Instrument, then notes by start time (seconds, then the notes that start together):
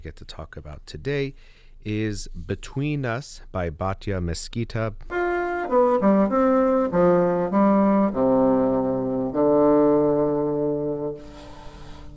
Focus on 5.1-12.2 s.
bassoon
5.10 F4
5.68 B3
6.00 G3
6.29 C4
6.91 F3
7.50 G3
8.12 C3
9.32 D3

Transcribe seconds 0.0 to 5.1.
get to talk about today is Between Us by Batja Mesquita.